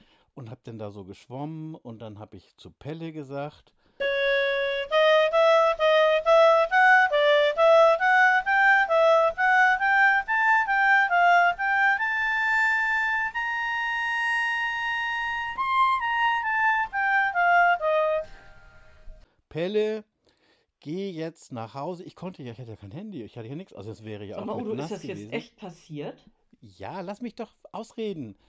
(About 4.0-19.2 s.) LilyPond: \new Staff \with { instrumentName = "clarinet" } { \time 4/4 \tempo 4 = 135 cis''2 dis''4 e''4 | dis''4 e''4 fis''4 d''4 | e''4 fis''4 g''4 e''4 | fis''4 g''4 a''4 g''4 |
f''4 g''4 a''2~ | a''4 ais''2.~ | ais''2 c'''4 ais''4 | a''4 g''4 f''4 dis''4 | }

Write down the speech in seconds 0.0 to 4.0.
und hab dann da so geschwommen und dann habe ich zu Pelle gesagt,